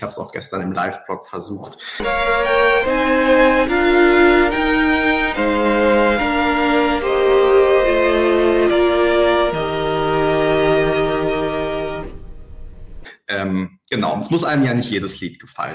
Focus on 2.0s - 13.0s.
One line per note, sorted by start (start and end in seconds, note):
2.00 2.85 A#3
2.00 2.83 A#4
2.00 2.82 C#5
2.00 2.44 F5
2.44 2.85 G5
2.82 3.68 C4
2.82 3.68 D#4
2.82 3.65 C5
2.88 3.68 G#5
3.68 4.51 D4
3.68 4.49 F4
3.68 5.35 A#4
3.68 4.50 F5
4.49 6.16 D#4
4.49 5.36 D#4
4.49 5.34 G5
5.34 6.20 G#3
5.34 6.18 C5
5.34 7.01 F5
6.18 7.86 A#3
6.18 7.01 D4
6.18 7.01 A#4
7.01 7.84 G4
7.01 8.68 C5
7.01 8.69 D#5
7.84 8.69 A3
7.84 9.51 F4
8.69 9.52 A#3
8.69 12.04 A#4
8.69 9.52 D5
9.52 12.02 D#3
9.52 12.05 G4
9.52 12.03 D#5